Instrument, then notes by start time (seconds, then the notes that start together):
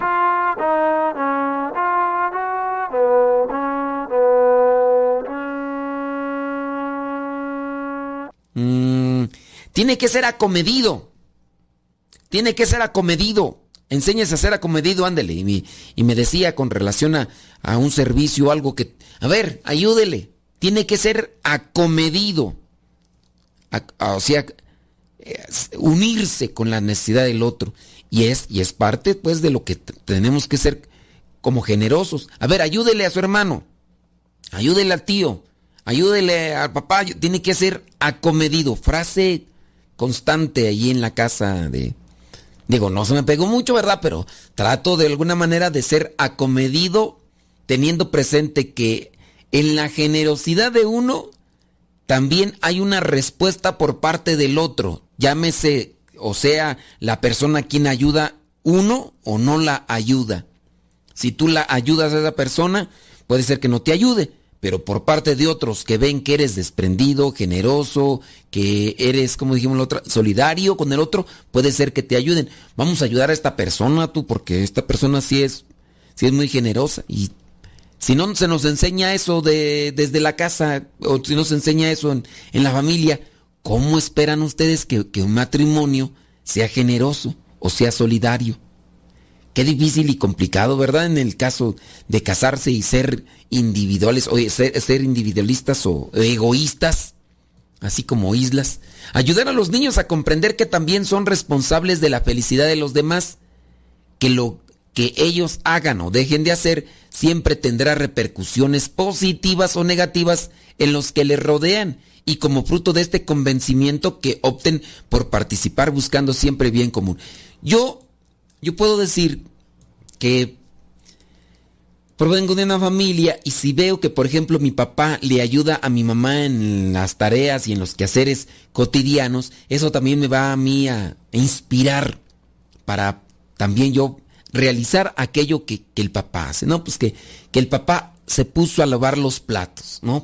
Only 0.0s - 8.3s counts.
trombone
0.00 F4
0.58 D#4
1.15 C#4
1.74 F4
2.32 F#4
2.90 B3
3.50 C#4
4.09 B3
5.25 C#4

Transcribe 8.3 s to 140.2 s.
mmm, tiene que ser acomedido. Tiene que ser acomedido. Enséñese a ser acomedido, ándele. Y me, y me decía con relación a, a, un servicio, algo que... A ver, ayúdele. Tiene que ser acomedido. o sea, unirse con la necesidad del otro. Y es, y es parte, pues, de lo que tenemos que ser como generosos. A ver, ayúdele a su hermano, ayúdele al tío, ayúdele al papá. Tiene que ser acomedido. Frase constante ahí en la casa de... Digo, no se me pegó mucho, ¿verdad? Pero trato de alguna manera de ser acomedido, teniendo presente que en la generosidad de uno también hay una respuesta por parte del otro. Llámese, o sea, la persona quien ayuda uno o no la ayuda. Si tú la ayudas a esa persona, puede ser que no te ayude, pero por parte de otros que ven que eres desprendido, generoso, que eres, como dijimos la otra, solidario con el otro, puede ser que te ayuden. Vamos a ayudar a esta persona, tú, porque esta persona sí es, sí es muy generosa y si no se nos enseña eso de, desde la casa, o si no se enseña eso en, la familia, ¿cómo esperan ustedes que, un matrimonio sea generoso o sea solidario? Qué difícil y complicado, ¿verdad? En el caso de casarse y ser individuales, o ser individualistas o egoístas, así como islas. Ayudar a los niños a comprender que también son responsables de la felicidad de los demás, que lo que ellos hagan o dejen de hacer siempre tendrá repercusiones positivas o negativas en los que les rodean y como fruto de este convencimiento que opten por participar buscando siempre bien común. Yo, yo puedo decir que provengo de una familia y si veo que por ejemplo mi papá le ayuda a mi mamá en las tareas y en los quehaceres cotidianos, eso también me va a mí a inspirar para también yo realizar aquello que, el papá hace, ¿no? Pues que, que el papá se puso a lavar los platos, ¿no?